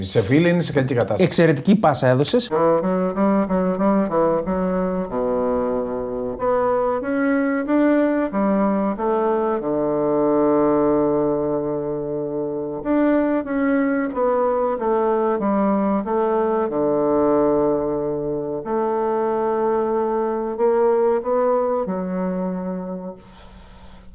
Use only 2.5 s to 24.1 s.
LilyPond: \new Staff \with { instrumentName = "bassoon" } { \time 4/4 \tempo 4 = 93 e8 fis8 g8 fis8 g8 e8 fis4 | b,2 b4 cis'4 | d'4 g4 a4 d4~ | d1 |
d'4 cis'4 b4 a4 | g4 a4 d2~ | d4 a2. | ais4 b4 fis2 | }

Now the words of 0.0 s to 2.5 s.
Η Σεβίλη είναι σε κακή κατάσταση. Εξαιρετική πάσα έδωσες.